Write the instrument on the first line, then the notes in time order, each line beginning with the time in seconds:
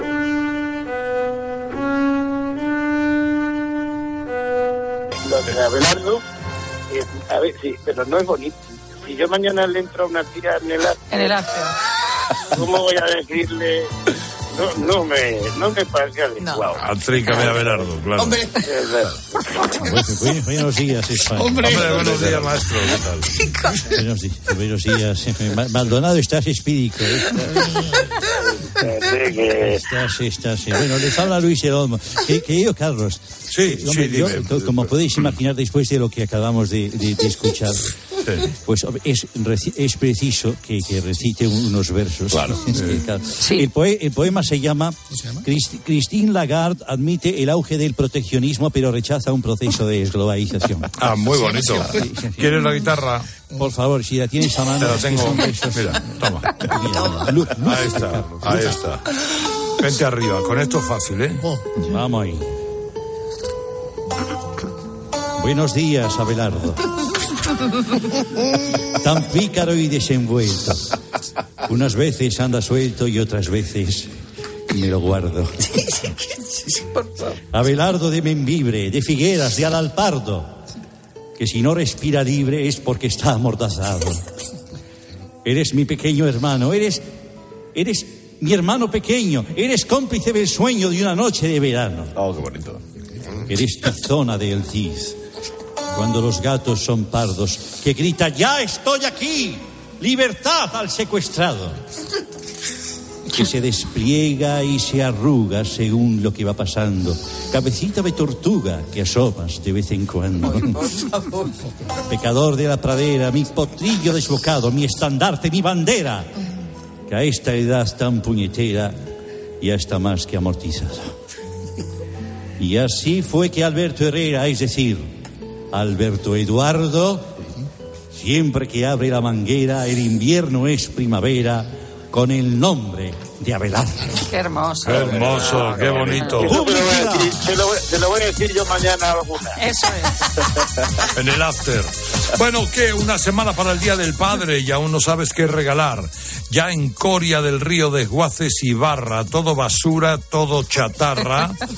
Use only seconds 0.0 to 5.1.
double bass
0.00 D4
0.85 B3
1.73 C#4
2.56 D4
4.27 B3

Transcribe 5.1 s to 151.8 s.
Abelardo, eh, a ver, sí, pero no es bonito. Si yo mañana le entro a una tía en el acto, En el after. ¿cómo voy a decirle? No, no me, no me parece adecuado. Atrícame a Abelardo, claro. Hombre. Buenos, días, España. Hombre, buenos días, maestro. ¿Qué tal? Buenos, buenos días. Ma- Maldonado, estás espíritu. ¿eh? Estás, estás. eh, Bueno, les habla Luis El Olmo. Que- Querido Carlos. Sí, hombre, sí, yo, dime. como podéis imaginar, después de lo que acabamos de, de- de escuchar, Pues es, reci- es preciso que, que recite unos versos. Claro. Claro. El, poe- el poema se llama, Christ- Christine Lagarde admite el auge del proteccionismo pero rechaza un proceso de globalización. Ah, muy bonito. ¿Quieres la guitarra? Por favor, si la tienes a mano. Te la tengo. Mira, toma. Mira, luz, luz, Ahí está, Carlos, ahí luz. está. Vente arriba, con esto es fácil, ¿eh? Vamos ahí. Buenos días, Abelardo. Tan pícaro y desenvuelto. Unas veces anda suelto y otras veces me lo guardo. Abelardo de Membibre, de Figueras, de Alalpardo, que si no respira libre es porque está amordazado. Eres mi pequeño hermano, eres, eres mi hermano pequeño, eres cómplice del sueño de una noche de verano. Oh, qué bonito. Eres tizona del Cid. Cuando los gatos son pardos, que grita, ya estoy aquí, libertad al secuestrado. Que se despliega y se arruga según lo que va pasando. Cabecita de tortuga que asomas de vez en cuando. Pecador de la pradera, mi potrillo desbocado, mi estandarte, mi bandera. Que a esta edad tan puñetera ya está más que amortizado. Y así fue que Alberto Herrera, es decir, Alberto Eduardo, siempre que abre la manguera, el invierno es primavera, con el nombre de Abelardo. Qué hermoso. Qué hermoso, qué bonito. Eso te lo, voy a decir, te, lo, voy- te lo voy a decir yo mañana alguna. Eso es. En el after. Bueno, ¿qué? Una semana para el Día del Padre y aún no sabes qué regalar. Ya en Coria del Río Desguaces y Barra, todo basura, todo chatarra,